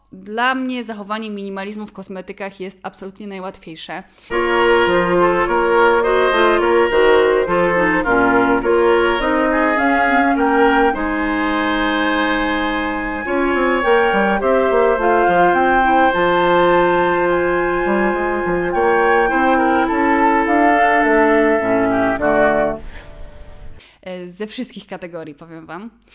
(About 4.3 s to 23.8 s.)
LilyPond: <<
  \new Staff \with { instrumentName = "flute" } { \time 4/4 \tempo 4 = 104 cis''4 c''4 cis''4 dis''4 | cis''8 c''2 ais'4 cis''8~ | cis''8 dis''4 f''4 g''4 gis''8~ | gis''1~ |
gis''8 g''4 e''4 f''4 g''8~ | g''8 a''2 gis''4.~ | gis''4 g''2 a''4 | f''4 e''2 d''4 | }
  \new Staff \with { instrumentName = "oboe" } { \time 4/4 ais'4. a'8 ais'4 c''4 | ais'4. a'4 f'4 ais'8~ | ais'4 gis'4. ais'4 c''8~ | c''2.~ c''8 cis''8~ |
cis''4. c''2~ c''8~ | c''1~ | c''4 cis''4 c''8 ais'8 a'4~ | a'2~ a'8 g'8 fis'4 | }
  \new Staff \with { instrumentName = "clarinet" } { \time 4/4 f'2. fis'8 f'8~ | f'8 fis'4 f'8 dis'8 cis'4 f'8~ | f'8 dis'4 cis'8 c'16 cis'4~ cis'16 dis'8~ | dis'2.~ dis'8 f'8~ |
f'8 ais'4 g'4 f'4. | e'8 f'2.~ f'8~ | f'2 e'2~ | e'8 d'4. cis'4 a4 | }
  \new Staff \with { instrumentName = "bassoon" } { \time 4/4 ais4 f4 ais4. a8 | ais8 dis4 f4 ais,4 ais8~ | ais8 c'4 cis'4 ais4 gis8~ | gis2.~ gis8 cis'8 |
c'8 ais8 g8 c'8 ais8 a8 f8 c'8~ | c'8 f2. g8 | gis8 f8 ais4 c'4 cis'4 | d'4 a4 a,4 d4 | }
>>